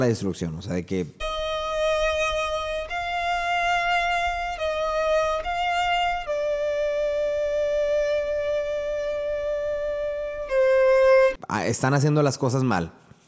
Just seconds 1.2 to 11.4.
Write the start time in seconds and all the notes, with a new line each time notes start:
1.20 D#5
2.89 F5
4.58 D#5
5.44 F5
6.26 D5
10.48 C5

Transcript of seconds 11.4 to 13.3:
ah, están haciendo las cosas mal.